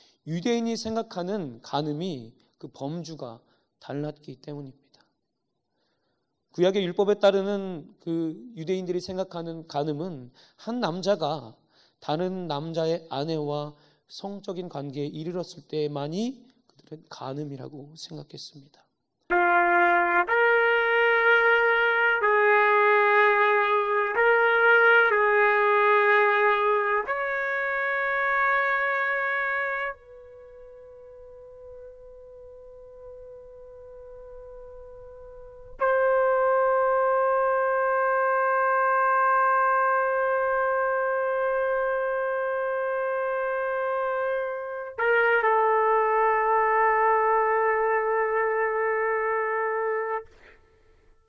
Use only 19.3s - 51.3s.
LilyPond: \new Staff \with { instrumentName = "trumpet" } { \time 4/4 \tempo 4 = 62 f'4 ais'2 gis'4~ | gis'4 ais'4 gis'2 | cis''2. b'4~ | b'1~ |
b'4 c''2.~ | c''1~ | c''2~ c''8 ais'8 a'4~ | a'1 | }